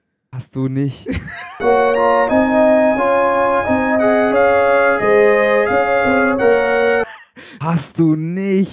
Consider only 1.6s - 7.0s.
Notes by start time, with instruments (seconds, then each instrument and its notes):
1.60 tuba A#3, trombone F#4, horn C#5, trumpet F#5
1.94 trombone F4, trumpet A#5
2.28 tuba C4, trombone D#4, horn D#5, trumpet G#5
2.94 tuba C#4, trombone F4, horn C#5
3.63 tuba C4, trombone D#4, horn D#5
3.99 trombone G#4, trumpet F#5
4.30 tuba C#4, horn C#5, trumpet F5
4.98 tuba G#3, horn C5, trumpet D#5
5.66 tuba C#4, horn C#5, trumpet F5
6.05 tuba C4
6.38 tuba A#3, trombone A#4, trumpet F#5